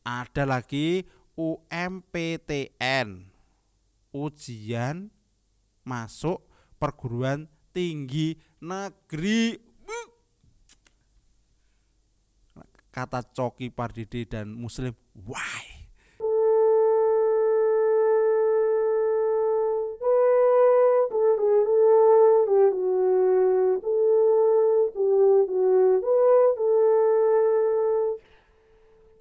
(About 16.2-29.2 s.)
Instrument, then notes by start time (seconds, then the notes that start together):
horn
16.20 A4
20.00 B4
21.11 A4
21.37 G#4
21.65 A4
22.47 G4
22.71 F#4
23.83 A4
24.95 G4
25.47 F#4
26.02 B4
26.56 A4